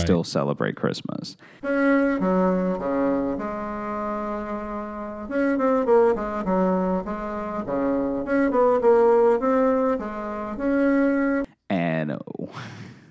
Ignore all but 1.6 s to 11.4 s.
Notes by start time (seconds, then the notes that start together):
1.63 C#4
2.20 F#3
2.78 C#3
3.38 G#3
5.28 C#4
5.57 C4
5.85 A#3
6.15 G#3
6.44 F#3
7.04 G#3
7.66 C#3
8.24 C#4
8.50 B3
8.81 A#3
9.39 C4
9.99 G#3
10.57 C#4